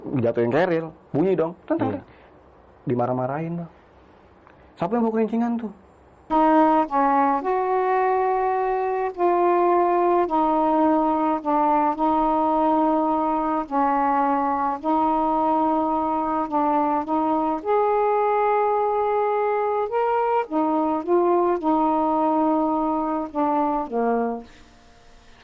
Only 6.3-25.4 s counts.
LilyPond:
\new Staff \with { instrumentName = "saxophone" } { \time 4/4 \tempo 4 = 106 dis'4 cis'4 fis'2~ | fis'4 f'2 dis'4~ | dis'4 d'4 dis'2~ | dis'4 cis'2 dis'4~ |
dis'2 d'4 dis'4 | gis'1 | ais'4 dis'4 f'4 dis'4~ | dis'2 d'4 ais4 | }